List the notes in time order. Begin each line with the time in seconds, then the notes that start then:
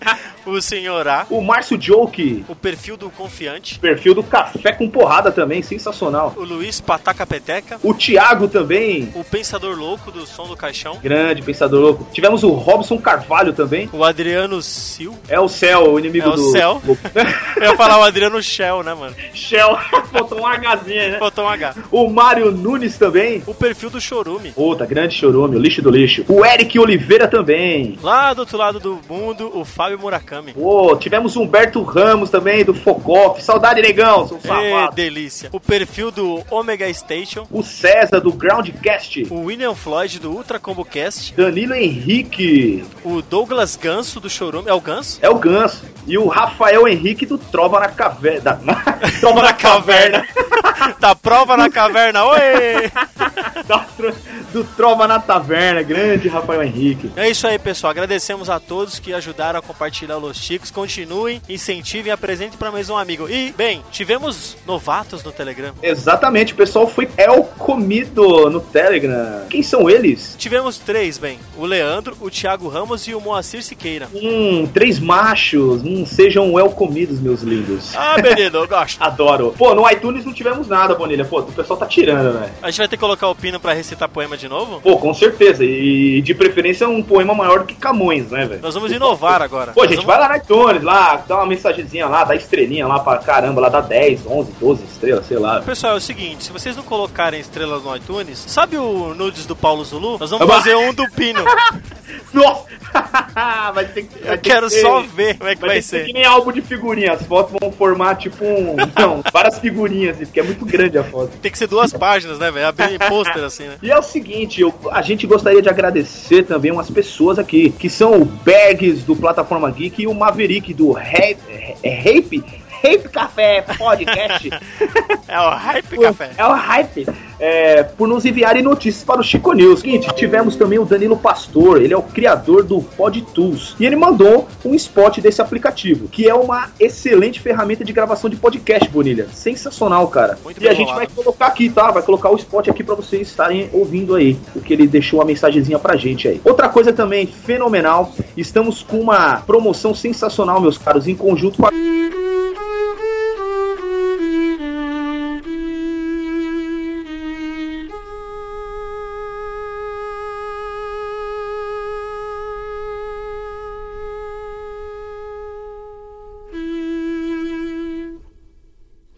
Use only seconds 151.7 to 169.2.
151.70 E4
152.11 F#4
152.56 G#4
152.98 A4
153.36 G4
153.78 F#4
154.18 E4
154.58 D4
155.45 E4
157.05 D#4
157.89 G#4
166.52 E4